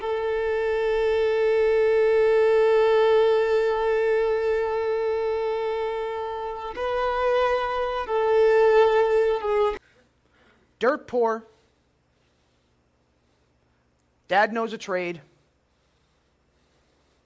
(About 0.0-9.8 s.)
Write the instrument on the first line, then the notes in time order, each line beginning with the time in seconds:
violin
0.00 A4
6.75 B4
8.06 A4
9.40 G#4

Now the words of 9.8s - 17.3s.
dirt poor. Dad knows a trade.